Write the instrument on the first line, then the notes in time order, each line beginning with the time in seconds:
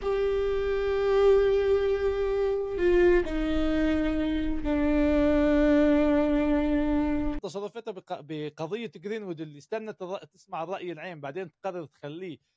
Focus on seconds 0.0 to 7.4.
viola
0.02 G4
2.77 F4
3.25 D#4
4.63 D4